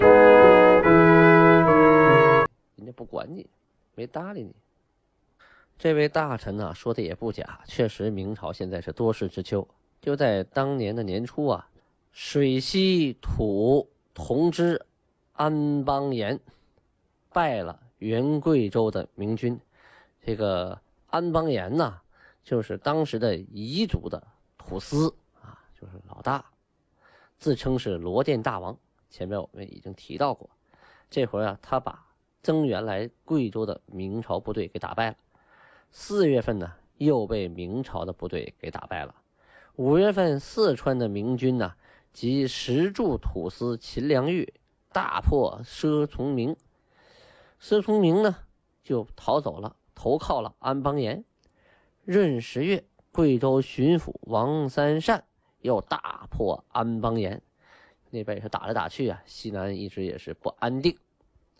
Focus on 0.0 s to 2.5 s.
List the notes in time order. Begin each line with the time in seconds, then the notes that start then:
0.00 G#3 B3 D#4 G#4
0.41 F#3
0.80 E3 E4 G#4 B4
1.64 D#3 A#4 C#5
2.05 C#3